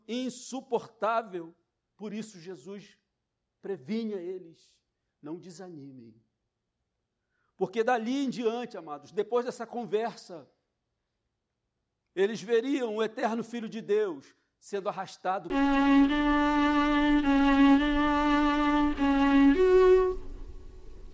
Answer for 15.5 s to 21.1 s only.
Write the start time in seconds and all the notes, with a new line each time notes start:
15.50 C#4
16.08 D4
17.23 C#4
17.78 D4
18.98 C#4
19.55 F#4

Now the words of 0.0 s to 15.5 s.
insuportável. Por isso, Jesus previnha eles: não desanimem. Porque dali em diante, amados, depois dessa conversa, eles veriam o eterno Filho de Deus sendo arrastado